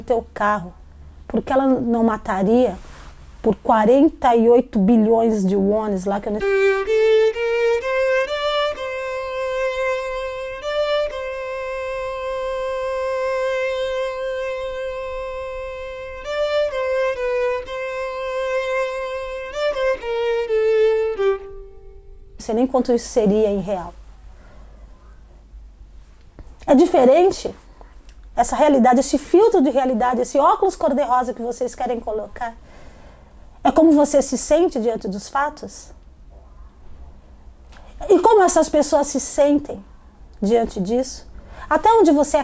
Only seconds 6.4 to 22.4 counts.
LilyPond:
\new Staff \with { instrumentName = "violin" } { \time 4/4 \tempo 4 = 128 g'4 a'4 ais'4 c''4 | d''4 c''2.~ | c''4 d''4 c''2~ | c''1~ |
c''1~ | c''4 d''4 c''4 b'4 | c''1 | d''8 c''8 ais'4 a'4. g'8 | }